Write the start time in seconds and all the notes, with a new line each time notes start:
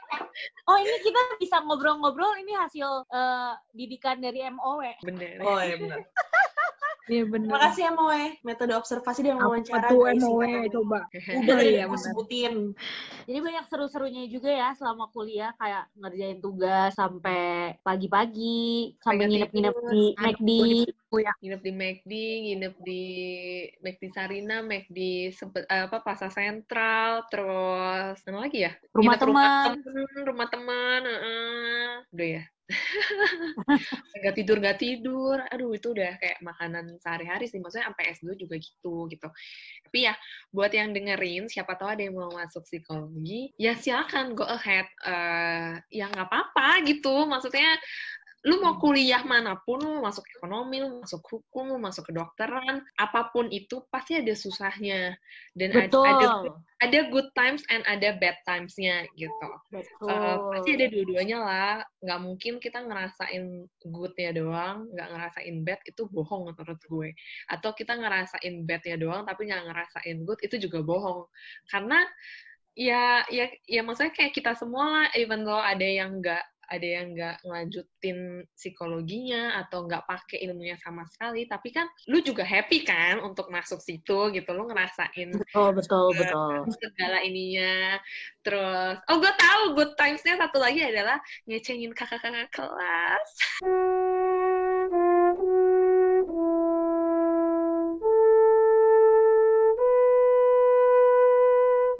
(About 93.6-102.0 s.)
93.61 F#4
94.90 F4
95.38 F#4
96.27 E4
98.01 A4
99.77 B4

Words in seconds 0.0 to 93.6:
oh ini kita bisa ngobrol-ngobrol ini hasil eh, didikan dari MOW bener Oh iya benar. Iya benar. Terima kasih ya Moe. Metode observasi dan Apa wawancara tuh MOW singkat aja. coba. Udah Oh, iya, aku benar. sebutin. jadi banyak seru-serunya juga ya selama kuliah kayak ngerjain tugas sampai pagi-pagi sampai nginep-nginep di Aduh, McD nginep di McD, nginep di McD Sarina, McD eh, apa Pasar Sentral, terus mana lagi ya? Rumah teman. rumah teman, heeh. udah ya. Gak tidur gak tidur, aduh itu udah kayak makanan sehari-hari sih, maksudnya sampai S2 juga gitu gitu. Tapi ya buat yang dengerin, siapa tahu ada yang mau masuk psikologi, ya silakan go ahead, Eh ya nggak apa-apa gitu, maksudnya lu mau kuliah mana pun, lu masuk ekonomi, lu masuk hukum, lu masuk kedokteran, apa pun itu pasti ada susahnya dan ada, betul ada ada good times and ada bad times-nya gitu. betul Eh, pasti ada dua-duanya lah. Nggak mungkin kita ngerasain good-nya doang, nggak ngerasain bad itu bohong menurut gue. Atau kita ngerasain bad-nya doang tapi nggak ngerasain good itu juga bohong. Karena ya ya ya maksudnya kayak kita semua lah, even though ada yang nggak ada yang nggak ngelanjutin psikologinya atau nggak pakai ilmunya sama sekali, tapi kan lu juga happy kan untuk masuk situ gitu, lu ngerasain betul betul betul segala ininya. Terus, oh gue tahu good times-nya satu lagi adalah ngecengin kakak-kakak kelas.